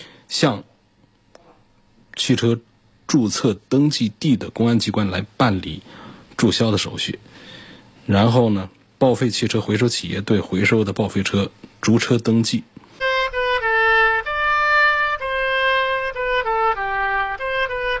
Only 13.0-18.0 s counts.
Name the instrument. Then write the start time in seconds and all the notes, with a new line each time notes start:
oboe
13.00 C5
13.33 B4
13.60 A4
14.25 D5
15.19 C5
16.14 B4
16.44 A4
16.75 G4
17.39 C5
17.68 B4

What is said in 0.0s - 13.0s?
向汽车。注册登记地的公安机关来办理注销的手续，然后呢，报废汽车回收企业对回收的报废车逐车登记，